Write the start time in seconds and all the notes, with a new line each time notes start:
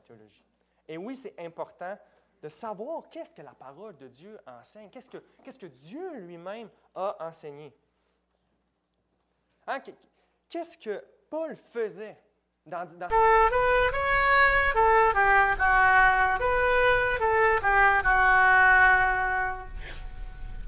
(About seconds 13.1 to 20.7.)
13.10 A4
13.50 B4
13.92 C#5
14.74 A4
15.14 G4
15.58 F#4
16.39 B4
17.19 A4
17.62 G4
18.03 F#4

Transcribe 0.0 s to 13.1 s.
théologie. Et oui, c'est important de savoir qu'est-ce que la parole de Dieu enseigne, qu'est-ce que, qu'est-ce que Dieu lui-même a enseigné. Hein, qu'est-ce que Paul faisait dans,